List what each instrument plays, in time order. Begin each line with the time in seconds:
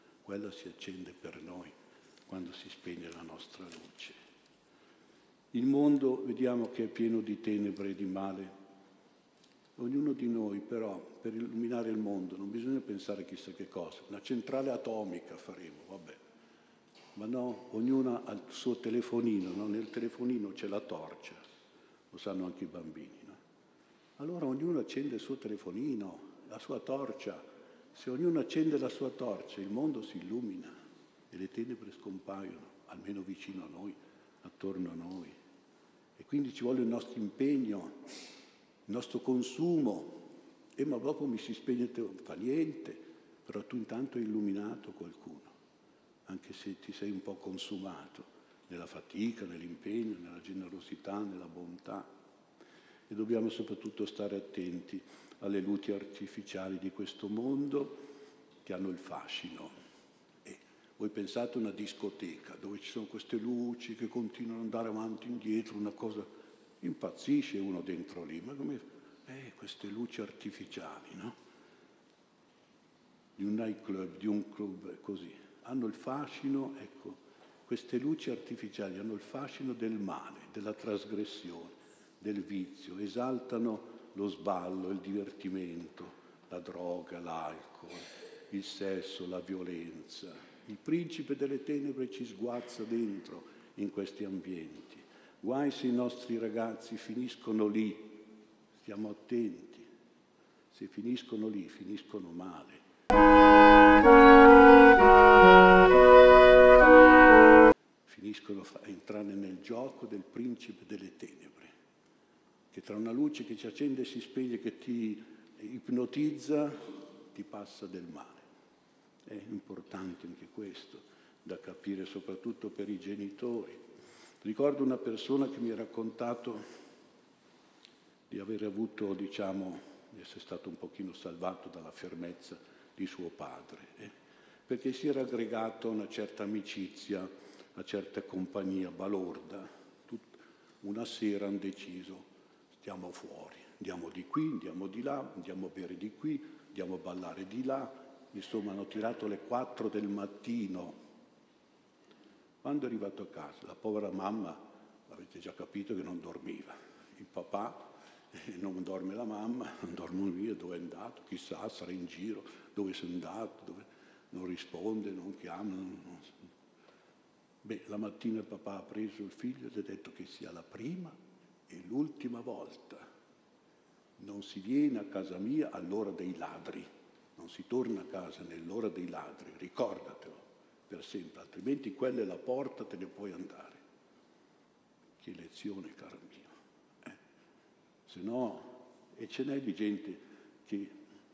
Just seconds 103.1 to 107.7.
103.10 bassoon G#3, clarinet D#4, oboe B4, flute G#5
104.01 bassoon A#3, clarinet C#4, oboe C#5, flute F#5
104.48 oboe B4
104.96 bassoon G#3, clarinet F#4, oboe A#4
105.41 bassoon F#3
105.88 bassoon B3, oboe B4, flute D#5
106.78 clarinet D#4, oboe F#4, flute B4
107.28 bassoon A3